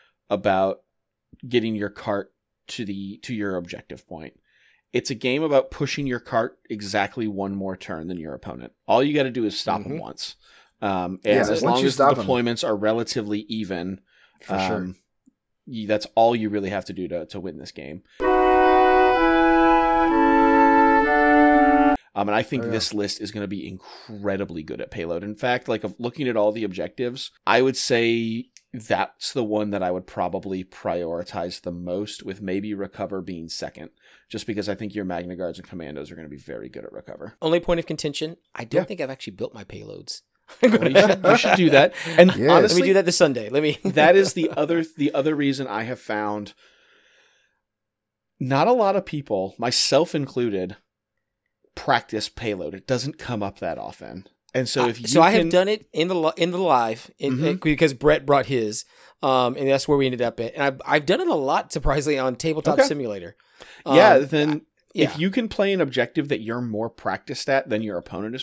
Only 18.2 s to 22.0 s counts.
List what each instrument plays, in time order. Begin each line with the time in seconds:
18.20 bassoon D#4, clarinet F#4, oboe B4, flute F#5
19.14 bassoon E4, clarinet E4, flute G#5
20.08 bassoon C#4, oboe A4, flute A5
21.00 clarinet D4, bassoon D4, flute F#5
21.53 clarinet C#4